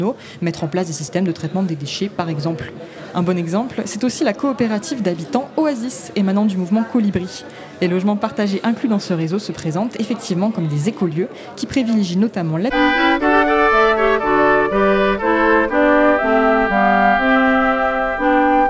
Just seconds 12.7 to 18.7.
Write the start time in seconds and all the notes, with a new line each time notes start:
12.70 B3 D4 B4 G5
12.94 C#4 E4
13.19 D4 F#4 A4 F#5
13.31 G4
13.46 A4 D5
13.71 A3 E5
13.96 G4 C#5
14.18 D3 F#4 A4 D5
14.70 G3 G4 B4
15.18 A3 E4 A4 C5
15.69 B3 D4 G4 D5
16.18 A3 C4 E5
16.68 G3 B3 F5
17.17 C4 E5
18.17 B3 D4 G5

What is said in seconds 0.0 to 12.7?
eau, mettre en place des systèmes de traitement des déchets par exemple. Un bon exemple, c'est aussi la coopérative d'habitants Oasis, émanant du mouvement Colibri. Les logements partagés inclus dans ce réseau se présentent effectivement comme des écolieux qui privilégient notamment la